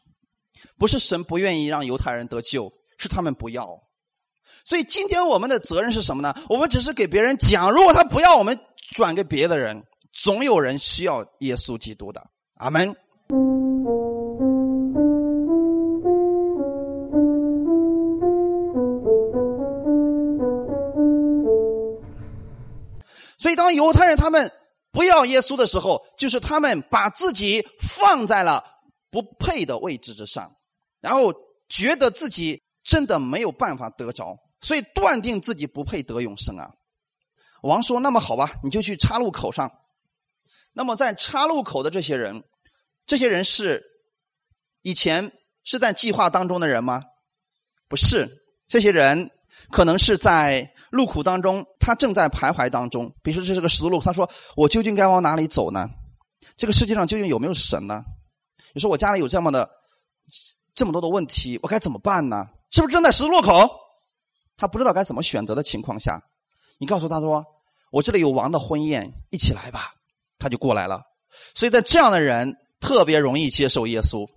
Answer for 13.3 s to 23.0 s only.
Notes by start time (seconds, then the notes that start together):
13.30 C4
13.84 A#3
14.38 C4
14.95 D4
15.46 E4
16.04 F4
16.56 C#4
17.12 D4
17.65 E4
18.21 F4
18.74 B3
19.04 A3
19.32 B3
19.57 C#4
19.84 D4
20.39 B3
20.68 C#4
20.95 D4
21.43 A3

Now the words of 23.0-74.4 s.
所以，当犹太人他们不要耶稣的时候，就是他们把自己放在了不配的位置之上，然后觉得自己真的没有办法得着，所以断定自己不配得永生啊。王说：“那么好吧，你就去岔路口上。那么在岔路口的这些人，这些人是以前是在计划当中的人吗？不是。”这些人可能是在路苦当中，他正在徘徊当中。比如说，这是个十字路，他说：“我究竟该往哪里走呢？这个世界上究竟有没有神呢？你说我家里有这么的这么多的问题，我该怎么办呢？是不是正在十字路口？他不知道该怎么选择的情况下，你告诉他说：‘我这里有王的婚宴，一起来吧。’他就过来了。所以在这样的人特别容易接受耶稣。